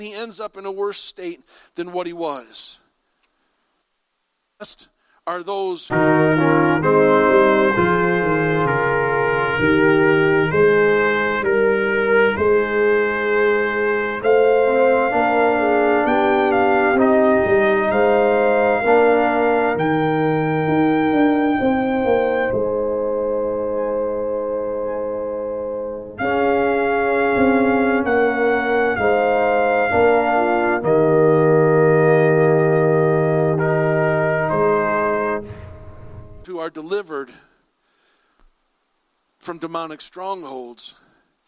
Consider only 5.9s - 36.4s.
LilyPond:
<<
  \new Staff \with { instrumentName = "trumpet" } { \time 4/4 \tempo 4 = 65 ais'4 c''2 ais'4~ | ais'4 c''4 ais'4 c''4~ | c''4 f''2 g''8 f''8 | dis''4 f''2 g''4~ |
g''2 gis''2~ | gis''2 f''2 | fis''4 f''2 dis''4~ | dis''2 ais'4 c''4 | }
  \new Staff \with { instrumentName = "horn" } { \time 4/4 fis'8 f'8 dis'4 gis'2 | g'4 gis'4 ais'4 gis'4~ | gis'4 c''4 ais'8 gis'8 g'4~ | g'4 c''4 ais'2~ |
ais'4 c''2.~ | c''2 gis'2 | ais'4 c''4 ais'8 f'8 g'4~ | g'2. gis'4 | }
  \new Staff \with { instrumentName = "trombone" } { \time 4/4 dis'8 cis'8 c'4 f'2 | dis'1~ | dis'4. c'8 d'2 | dis'2 d'4 dis'4~ |
dis'1~ | dis'2 cis'2~ | cis'4 dis'4 d'4 ais4~ | ais2 dis'2 | }
  \new Staff \with { instrumentName = "tuba" } { \time 4/4 dis4 gis8 g8 f8 dis8 cis4 | dis4 gis4 g4 gis4~ | gis4 a4 ais4 b4 | c'8 g8 gis4 ais4 dis4 |
dis'8 d'8 c'8 ais8 gis2~ | gis2 cis'4~ cis'16 c'8. | ais4 gis4 ais4 dis4~ | dis2. gis4 | }
>>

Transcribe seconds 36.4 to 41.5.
who are delivered from demonic strongholds.